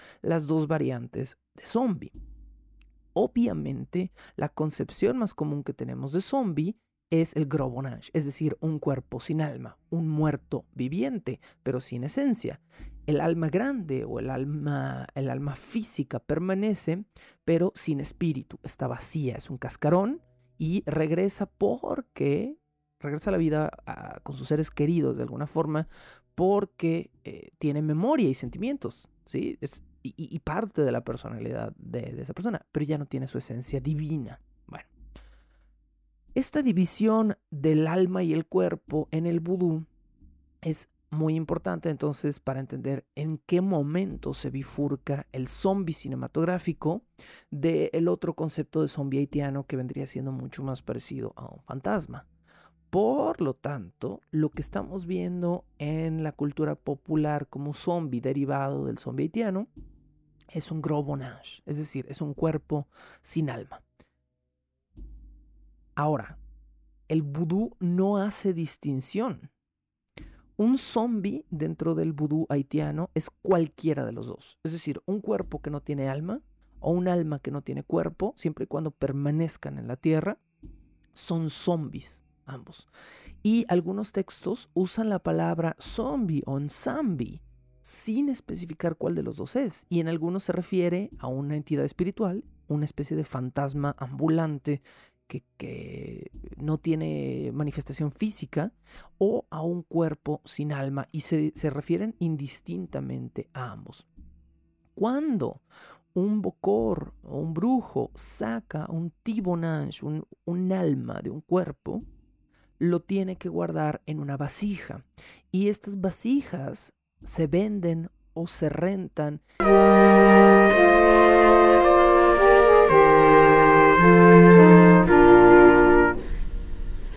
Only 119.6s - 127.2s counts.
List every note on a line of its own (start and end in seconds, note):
119.60 120.69 G3
119.60 120.72 G4
119.60 120.69 A#4
119.60 121.82 D#5
120.69 121.80 A3
120.69 122.36 F4
120.69 122.33 C5
121.80 122.89 A#3
121.80 122.89 D5
122.35 122.63 G4
122.35 123.99 A#4
122.63 122.87 G#4
122.87 123.97 D#3
122.87 123.96 G4
122.87 125.07 C5
123.97 125.06 F3
123.97 124.52 F4
123.97 125.06 A4
124.54 125.07 D#4
125.06 126.15 A#2
125.06 126.16 D4
125.06 126.15 F4
125.06 126.16 A#4